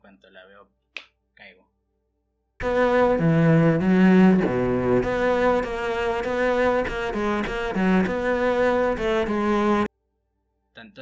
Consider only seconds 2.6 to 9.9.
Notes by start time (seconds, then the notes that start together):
2.62 B3
3.19 E3
3.80 F#3
4.46 B2
5.03 B3
5.63 A#3
6.24 B3
6.88 A#3
7.13 G#3
7.47 A#3
7.74 F#3
8.06 B3
8.97 A3
9.26 G#3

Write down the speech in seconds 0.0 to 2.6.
cuanto la veo, caigo.